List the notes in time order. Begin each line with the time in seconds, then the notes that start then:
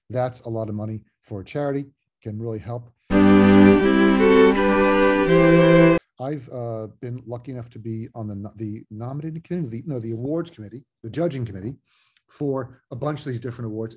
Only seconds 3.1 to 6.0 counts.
3.10 G2 B3 D4 G4
3.80 G3 C4 E4
4.18 F#4 A4
4.55 D4 G4 B4
5.26 E3 E4 C5